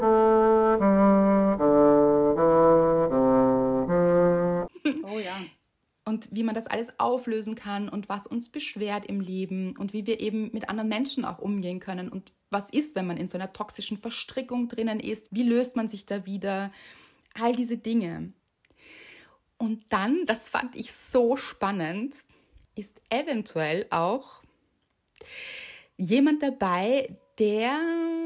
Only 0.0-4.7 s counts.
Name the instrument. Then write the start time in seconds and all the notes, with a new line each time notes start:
bassoon
0.00 A3
0.79 G3
1.57 D3
2.35 E3
3.08 C3
3.87 F3